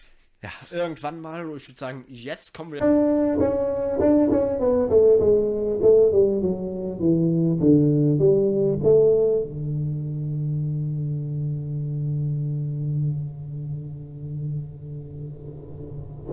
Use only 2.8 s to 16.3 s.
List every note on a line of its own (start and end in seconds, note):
2.80 3.38 D4
3.39 3.99 C#4
3.99 4.29 D4
4.31 4.59 C#4
4.59 4.89 B3
4.89 5.19 A3
5.20 5.80 G#3
5.82 6.11 A3
6.11 6.41 G3
6.41 6.99 F#3
6.99 7.59 E3
7.60 8.18 D3
8.18 8.78 G3
8.83 9.42 A3
9.42 16.32 D3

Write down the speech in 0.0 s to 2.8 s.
Ja, irgendwann mal, ich würde sagen, jetzt kommen wir